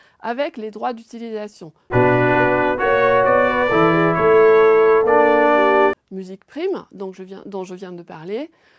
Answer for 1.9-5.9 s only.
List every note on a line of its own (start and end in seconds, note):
1.90 2.35 B2
1.90 2.77 D4
1.90 2.79 F#4
1.90 2.79 B4
2.35 2.80 B3
2.77 3.26 A#3
2.77 3.68 F#4
2.77 3.24 C#5
2.77 3.50 C#5
3.24 3.71 B3
3.24 4.14 D5
3.50 3.69 B4
3.69 4.16 E3
3.69 5.06 E4
3.69 3.92 A4
3.92 4.14 G#4
4.14 5.03 A3
4.14 5.53 A4
4.14 5.04 C#5
5.03 5.93 A#3
5.03 5.93 D4
5.03 5.93 D5
5.54 5.93 G4